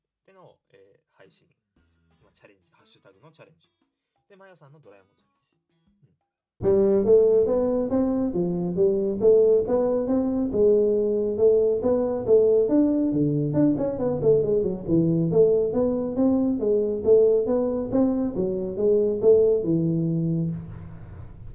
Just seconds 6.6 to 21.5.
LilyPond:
\new Staff \with { instrumentName = "tuba" } { \time 4/4 \tempo 4 = 138 g4 a4 b4 c'4 | f4 g4 a4 b4 | c'4 gis2 a4 | b4 a4 d'4 d4 |
d'8 cis'8 b8 a8 gis8 fis8 e4 | a4 b4 c'4 gis4 | a4 b4 c'4 fis4 | gis4 a4 e2 | }